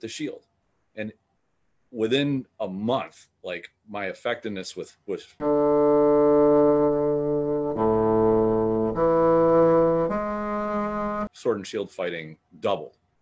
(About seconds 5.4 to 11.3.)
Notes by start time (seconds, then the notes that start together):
5.40 D3
7.75 A2
8.94 E3
10.08 G#3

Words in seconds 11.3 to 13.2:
sword and shield fighting doubled.